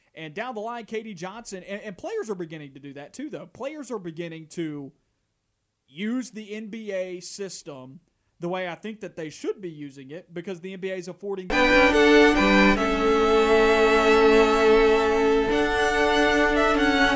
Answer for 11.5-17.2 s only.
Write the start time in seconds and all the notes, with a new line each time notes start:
11.50 B3 D4 B4 G5
11.74 C#4
11.91 D4 A4 F#5
12.35 G3 B4 G5
12.75 A3 C#4 A4 E5
15.49 D4 F#5
16.56 E5
16.74 C#4 F#5
16.98 C#4